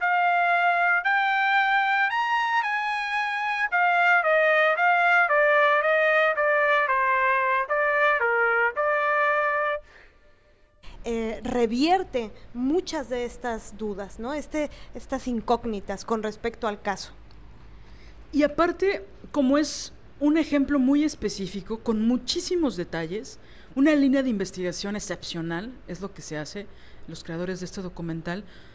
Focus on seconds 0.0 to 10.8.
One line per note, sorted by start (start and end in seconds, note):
0.00 1.04 F5
1.04 2.10 G5
2.10 2.63 A#5
2.63 3.69 G#5
3.71 4.23 F5
4.23 4.76 D#5
4.76 5.29 F5
5.29 5.82 D5
5.82 6.35 D#5
6.36 6.87 D5
6.87 7.67 C5
7.68 8.20 D5
8.20 8.73 A#4
8.76 9.82 D5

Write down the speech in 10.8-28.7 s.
eh, revierte muchas de estas dudas, ¿no? Este, estas incógnitas con respecto al caso. Y aparte, como es un ejemplo muy específico, con muchísimos detalles, una línea de investigación excepcional, es lo que se hace los creadores de este documental,